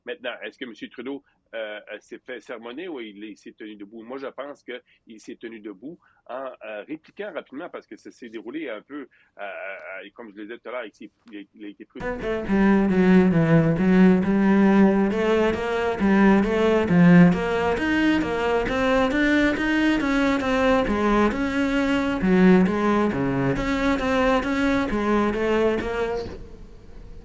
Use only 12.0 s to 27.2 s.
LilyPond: \new Staff \with { instrumentName = "cello" } { \time 4/4 \tempo 4 = 135 b8 a8 g4 fis4 e4 | fis4 g2 a4 | ais4 g4 a4 f4 | ais4 dis'4 ais4 c'4 |
d'4 dis'4 cis'4 c'4 | gis4 cis'2 fis4 | gis4 cis4 cis'4 c'4 | cis'4 gis4 a4 ais4 | }